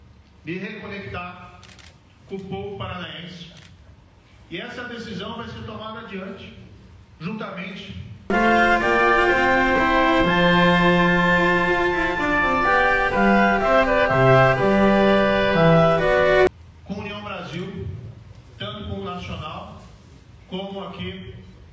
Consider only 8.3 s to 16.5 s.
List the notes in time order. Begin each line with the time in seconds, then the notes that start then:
8.30 A3 F4 C5 F5
8.80 A#3 D5 G5
9.27 C4 C5
9.78 E4
10.24 F3 F4 A5
11.69 F4
11.93 E4
12.18 D4 D5
12.42 C4
12.63 B3 G4 G5
13.10 G3 B4 F5
13.60 C4 C5 E5
13.86 B4 D5
14.08 C3 C5 E5
14.55 G3 B4 D5
15.54 E3 E5
15.98 B3 F#4 D5